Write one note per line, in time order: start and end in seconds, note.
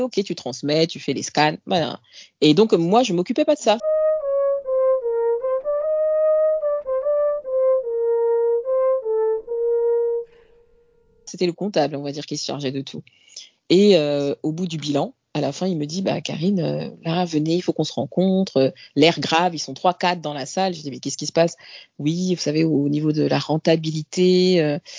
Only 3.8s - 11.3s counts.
3.80 4.20 D#5
4.20 4.60 C#5
4.64 5.01 C5
5.01 5.40 A#4
5.40 5.60 C5
5.64 5.81 D5
5.81 6.61 D#5
6.61 6.81 D5
6.85 7.02 C5
7.02 7.42 D5
7.44 7.83 C5
7.83 8.63 A#4
8.63 9.02 C5
9.02 9.42 A4
9.47 10.27 A#4